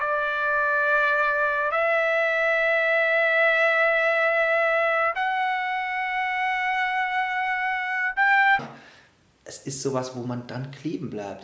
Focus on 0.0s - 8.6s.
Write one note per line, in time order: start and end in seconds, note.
0.00 1.71 D5
1.71 5.14 E5
5.15 8.15 F#5
8.16 8.59 G5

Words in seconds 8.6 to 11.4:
Ja. Es ist sowas, wo man dann kleben bleibt.